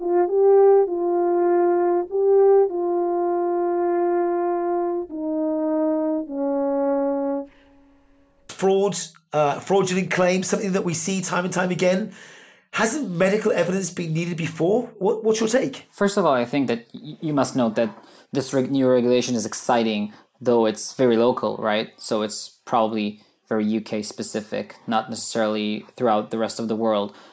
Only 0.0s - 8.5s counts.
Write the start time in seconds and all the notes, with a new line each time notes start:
0.00 F4
0.27 G4
0.86 F4
2.10 G4
2.69 F4
5.09 D#4
6.26 C#4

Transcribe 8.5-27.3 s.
Fraud, uh, fraudulent claims, something that we see time and time again. Hasn't medical evidence been needed before? What, what's your take? First of all, I think that you must note that this new regulation is exciting, though it's very local, right? So it's probably very UK specific, not necessarily throughout the rest of the world.